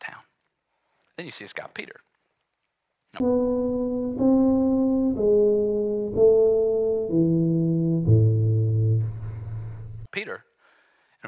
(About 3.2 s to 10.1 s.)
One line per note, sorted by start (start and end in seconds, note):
3.20 4.17 B3
4.18 5.15 C4
5.16 6.13 G#3
6.15 7.09 A3
7.09 8.06 E3
8.06 9.02 A2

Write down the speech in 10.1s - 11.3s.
Peter, in